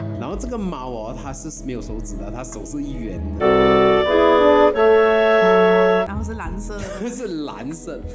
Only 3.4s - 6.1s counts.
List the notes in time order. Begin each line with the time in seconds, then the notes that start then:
3.40 C2 F#4 A4 D5
4.04 B3 E4 G#4
4.39 D4
4.72 A3 A4 C#5 E5
5.40 F#3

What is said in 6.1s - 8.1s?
然后是蓝色的， 是蓝色，